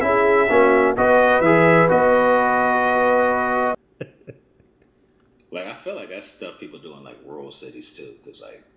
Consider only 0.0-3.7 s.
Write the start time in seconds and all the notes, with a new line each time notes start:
0.00 C#4 E4 G#4 E5
0.49 A#3 C#4 F#4
0.96 B3 F#4 B4 D#5
1.40 E3 G#4 E5
1.88 B3 F#4 D#5